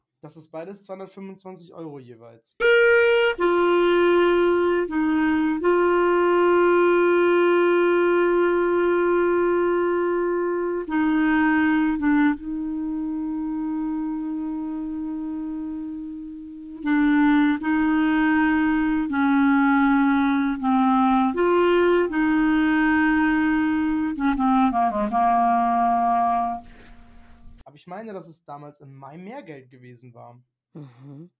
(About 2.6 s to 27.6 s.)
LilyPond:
\new Staff \with { instrumentName = "clarinet" } { \time 4/4 \tempo 4 = 80 ais'4 f'2 dis'4 | f'1~ | f'2. dis'4~ | dis'8 d'8 dis'2.~ |
dis'2. d'4 | dis'2 cis'2 | c'4 f'4 dis'2~ | dis'8. cis'16 c'8 ais16 gis16 ais2 | }